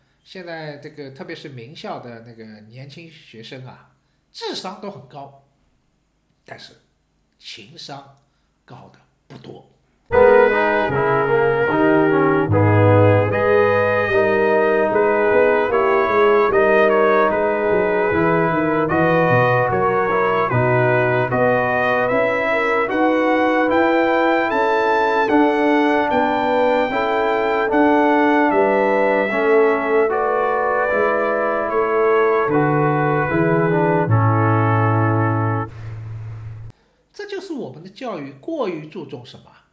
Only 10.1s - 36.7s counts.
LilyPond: <<
  \new Staff \with { instrumentName = "trumpet" } { \time 4/4 \tempo 4 = 75 b'4 ais'2 gis'4 | dis''2 b'4 cis''4 | dis''8 cis''8 b'2 dis''4 | cis''4 b'4 dis''4 e''4 |
fis''4 g''4 a''4 fis''4 | g''2 fis''4 e''4~ | e''4 d''2 cis''4 | b'2 a'2 | }
  \new Staff \with { instrumentName = "horn" } { \time 4/4 ais'8 gis'4. g'4 dis'4 | b'4 ais'4 gis'4 g'8 gis'8 | ais'4 gis'4. ais'8 b'4 | ais'4 fis'4 b'4. ais'8 |
b'2 a'2 | b'4 a'2 b'4 | a'4 b'2 a'4~ | a'4 gis'4 e'2 | }
  \new Staff \with { instrumentName = "trombone" } { \time 4/4 b8 dis'8 e'8 ais8 dis'8 cis'8 b4 | gis'4 dis'2 e'4 | dis'2 e'4 fis'4~ | fis'8 e'8 dis'4 fis'4 e'4 |
fis'4 e'2 d'4~ | d'4 e'4 d'2 | cis'4 fis'4 e'2 | fis'4 e'8 d'8 cis'2 | }
  \new Staff \with { instrumentName = "tuba" } { \time 4/4 gis4 cis4 dis4 gis,4 | gis4 g4 gis8 b8 ais8 gis8 | g4 gis8 fis8 e8 dis8 e8 b,8 | fis4 b,4 b4 cis'4 |
dis'4 e'4 cis'4 d'4 | b4 cis'4 d'4 g4 | a2 gis4 a4 | d4 e4 a,2 | }
>>